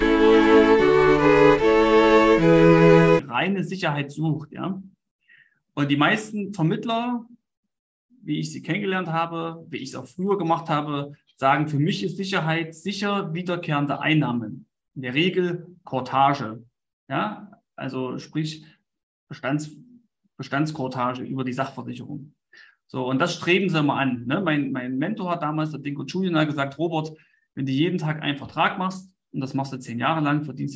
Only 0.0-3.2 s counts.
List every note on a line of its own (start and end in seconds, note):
0.00 0.79 A3
0.00 0.78 C#4
0.00 0.78 E4
0.00 1.18 A4
0.78 1.59 D3
0.78 1.58 D4
0.78 1.18 F#4
1.18 1.58 G#4
1.18 1.58 B4
1.58 2.37 A3
1.58 3.19 E4
1.58 2.38 A4
1.58 2.40 C#5
2.37 3.17 E3
2.37 3.19 G#4
2.37 3.19 B4